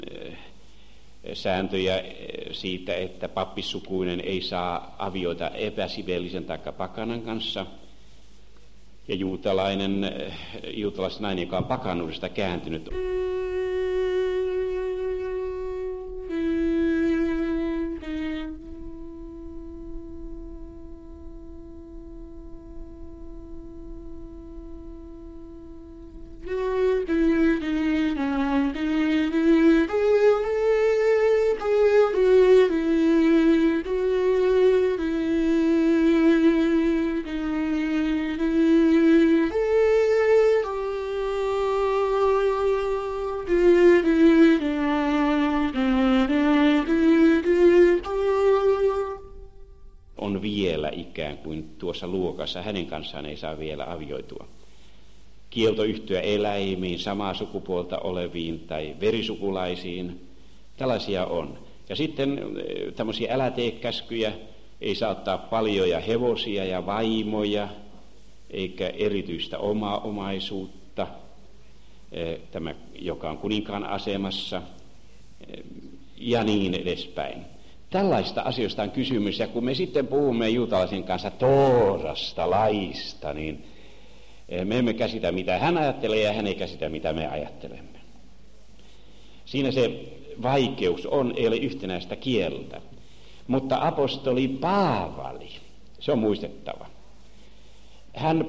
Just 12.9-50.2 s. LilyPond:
\new Staff \with { instrumentName = "viola" } { \time 4/4 \tempo 4 = 53 fis'2. e'4~ | e'8 dis'8 e'2.~ | e'1 | fis'8 e'8 dis'8 cis'8 dis'8 e'8 gis'8 a'8~ |
a'8 gis'8 fis'8 e'4 fis'4 e'8~ | e'4. dis'4 e'4 a'8~ | a'8 g'2~ g'8 f'8 e'8 | d'4 c'8 d'8 e'8 f'8 g'4 | }